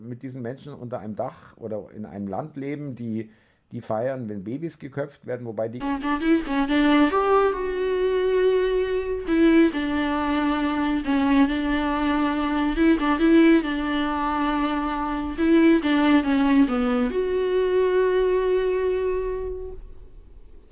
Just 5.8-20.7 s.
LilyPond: \new Staff \with { instrumentName = "viola" } { \time 4/4 \tempo 4 = 138 cis'8 d'8 e'8 cis'8 d'4 g'4 | fis'1 | e'4 d'2. | cis'4 d'2. |
e'8 d'8 e'4 d'2~ | d'2 e'4 d'4 | cis'4 b4 fis'2~ | fis'1 | }